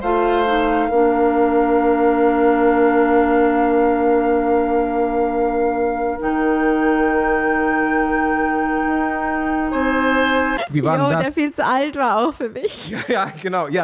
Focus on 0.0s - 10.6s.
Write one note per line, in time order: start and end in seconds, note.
0.00 0.89 A3
0.00 0.45 F4
0.00 0.88 C5
0.00 6.19 F5
0.45 0.89 D#4
0.88 6.19 A#3
0.88 6.19 D4
0.88 9.70 A#4
6.19 8.85 D#3
6.19 10.57 D#4
6.19 9.70 G5
8.85 9.72 D#4
9.70 10.57 C4
9.70 10.57 C5
9.70 10.57 G#5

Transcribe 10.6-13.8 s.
wie war Jo, denn der das? viel zu alt war auch für mich. Ja, genau, ja,